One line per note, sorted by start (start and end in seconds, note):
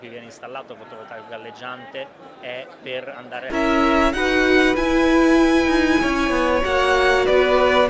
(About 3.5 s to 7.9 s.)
3.50 4.13 C#4
3.50 4.13 E4
3.50 4.12 A#4
3.50 4.13 E5
4.13 4.75 D#4
4.13 4.76 F#4
4.13 6.01 B4
4.13 4.75 F#5
4.76 6.62 E4
4.76 5.66 E4
4.76 6.63 G#5
5.66 5.98 D#4
6.01 6.29 C#4
6.01 7.26 C#5
6.29 6.61 B3
6.62 7.27 A#3
6.62 7.88 F#4
6.62 7.26 F#5
7.26 7.90 B3
7.26 7.88 B4
7.26 7.88 D5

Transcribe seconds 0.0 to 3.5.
cui viene installato il fotovoltaico galleggiante è per andare